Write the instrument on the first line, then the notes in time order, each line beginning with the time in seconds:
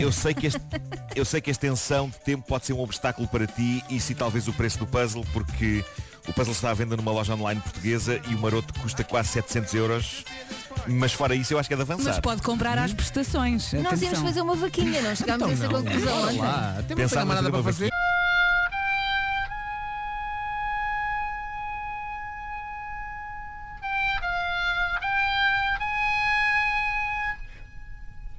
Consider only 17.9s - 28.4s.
oboe
17.90 F5
18.71 G5
19.48 G#5
23.81 G5
24.21 F5
25.01 G5
25.79 G#5